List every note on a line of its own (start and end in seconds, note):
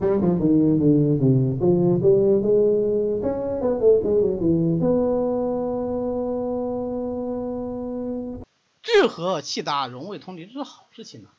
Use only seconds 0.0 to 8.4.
0.01 0.21 G3
0.21 0.39 F3
0.39 0.79 D#3
0.79 1.19 D3
1.19 1.59 C3
1.60 2.00 F3
2.02 2.41 G3
2.41 3.21 G#3
3.22 3.61 C#4
3.61 3.80 B3
3.80 4.00 A3
4.03 4.21 G#3
4.21 4.40 F#3
4.40 4.80 E3
4.80 8.40 B3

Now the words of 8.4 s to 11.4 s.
志和气达，荣卫通利这是好事情呢。